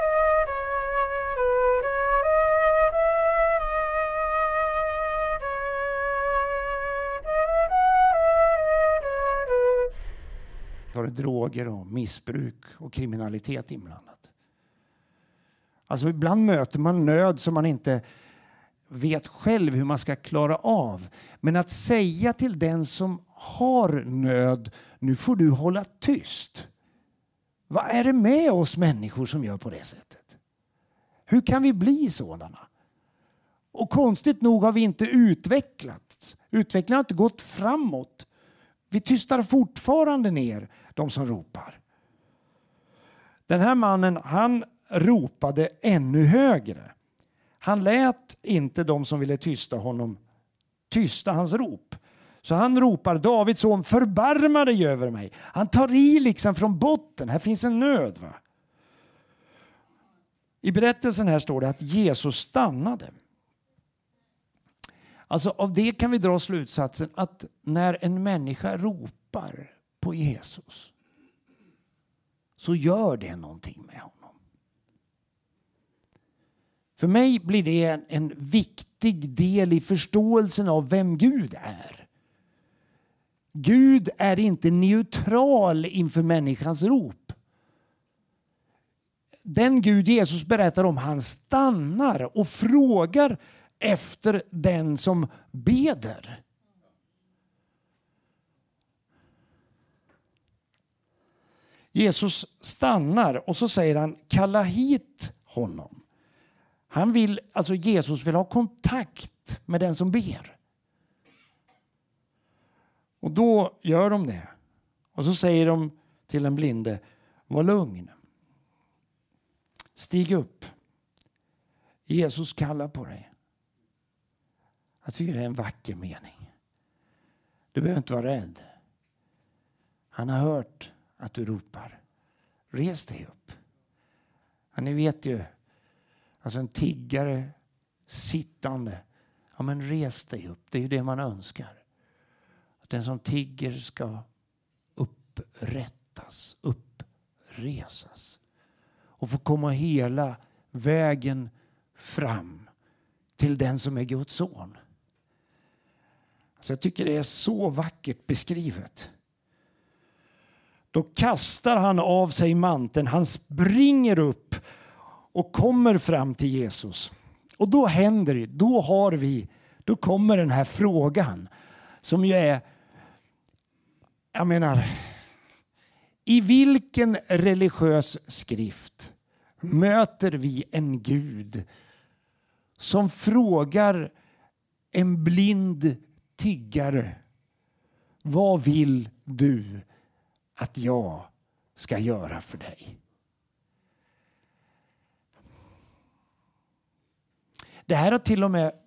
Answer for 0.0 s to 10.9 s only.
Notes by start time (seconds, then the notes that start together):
0.00 D#5
0.46 C#5
1.36 B4
1.81 C#5
2.22 D#5
2.91 E5
3.59 D#5
5.40 C#5
7.24 D#5
7.45 E5
7.68 F#5
8.12 E5
8.56 D#5
9.01 C#5
9.46 B4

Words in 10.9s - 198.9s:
var det droger och missbruk och kriminalitet inblandat. Alltså ibland möter man nöd som man inte vet själv hur man ska klara av. Men att säga till den som har nöd, nu får du hålla tyst. Vad är det med oss människor som gör på det sättet? Hur kan vi bli sådana? Och konstigt nog har vi inte utvecklats. Utvecklingen har inte gått framåt. Vi tystar fortfarande ner de som ropar. Den här mannen, han ropade ännu högre. Han lät inte de som ville tysta honom tysta hans rop. Så han ropar Davids son, förbarma dig över mig. Han tar i liksom från botten. Här finns en nöd. Va? I berättelsen här står det att Jesus stannade. Alltså av det kan vi dra slutsatsen att när en människa ropar på Jesus så gör det någonting med honom. För mig blir det en, en viktig del i förståelsen av vem Gud är. Gud är inte neutral inför människans rop. Den Gud Jesus berättar om, han stannar och frågar efter den som beder. Jesus stannar och så säger han kalla hit honom. Han vill, alltså Jesus vill ha kontakt med den som ber. Och då gör de det. Och så säger de till den blinde, var lugn. Stig upp. Jesus kallar på dig. Jag tycker det är en vacker mening. Du behöver inte vara rädd. Han har hört att du ropar. Res dig upp. Ja, ni vet ju, alltså en tiggare sittande. Ja men res dig upp, det är ju det man önskar. Den som tigger ska upprättas, uppresas. Och få komma hela vägen fram till den som är Guds son. Så jag tycker det är så vackert beskrivet. Då kastar han av sig manteln, han springer upp och kommer fram till Jesus. Och då händer det, då har vi, då kommer den här frågan som ju är jag menar, i vilken religiös skrift möter vi en Gud som frågar en blind tiggare vad vill du att jag ska göra för dig? Det här har till och med